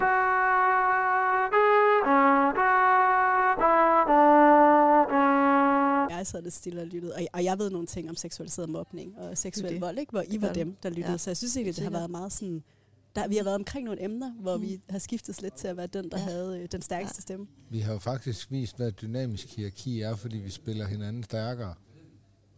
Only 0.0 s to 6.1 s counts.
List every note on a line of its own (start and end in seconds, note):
0.00 1.52 F#4
1.52 2.02 G#4
2.04 2.55 C#4
2.55 3.57 F#4
3.59 4.07 E4
4.07 5.08 D4
5.08 6.09 C#4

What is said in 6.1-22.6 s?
jeg sad lidt stille og lyttede. Og, og jeg ved nogle ting om seksualiseret mobning og seksuel det. vold, ikke? hvor I Det var dem, der lyttede. Ja. Ja. Så jeg synes egentlig, det har været meget sådan der, vi har været omkring nogle emner, hvor mm. vi har skiftet lidt til at være den, der Ja. ja. havde øh, den stærkeste stemme. Vi har jo faktisk vist, hvad et dynamisk hierarki er, fordi vi spiller hinanden stærkere.